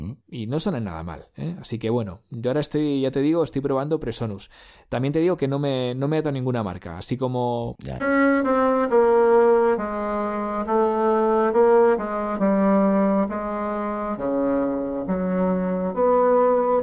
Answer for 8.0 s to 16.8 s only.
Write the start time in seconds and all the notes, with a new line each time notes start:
8.00 C#4
8.44 C4
8.90 A#3
9.77 G#3
10.66 A3
11.53 A#3
11.97 G#3
12.38 G3
13.29 G#3
14.17 C#3
15.07 F#3
15.94 B3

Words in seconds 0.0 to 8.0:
y no suenan nada mal. ¿eh? Así que bueno, yo ahora estoy, ya te digo, estoy probando Presonus. También te digo que no me, no me ato a ninguna marca, así como ya,